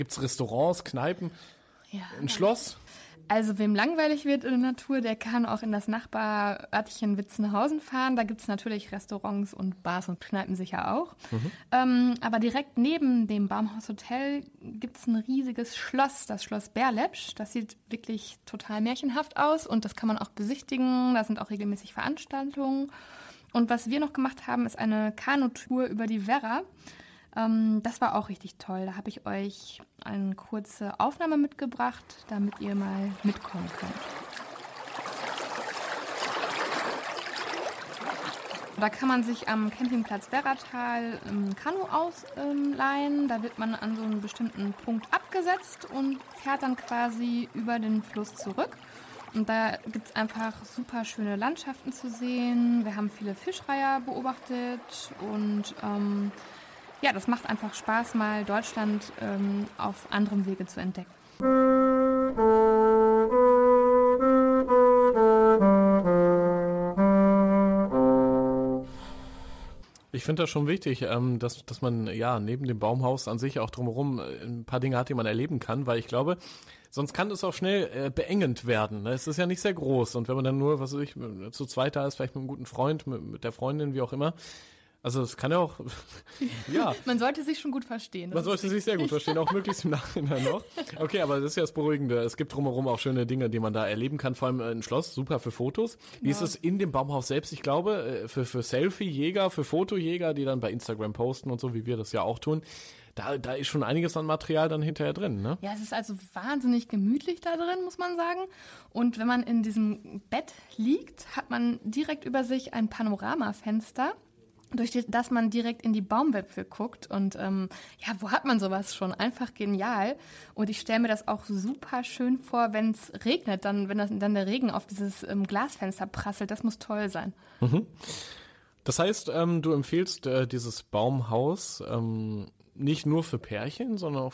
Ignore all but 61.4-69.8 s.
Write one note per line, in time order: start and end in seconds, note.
61.40 62.32 C4
62.36 63.28 A3
63.28 64.18 B3
64.18 64.64 C4
64.67 65.13 B3
65.13 65.58 A3
65.58 66.02 G3
66.02 66.95 F3
66.96 67.88 G3
67.89 68.81 C3